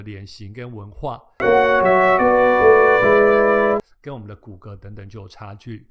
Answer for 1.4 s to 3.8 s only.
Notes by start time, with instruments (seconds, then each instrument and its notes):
1.40 tuba A#3, trombone F#4, horn C#5, trumpet F#5
1.81 tuba F#3, trumpet E5
2.18 tuba B3, horn B4, trumpet D5
2.60 tuba A3
3.01 tuba G#3, trombone E4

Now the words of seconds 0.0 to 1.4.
脸型跟文化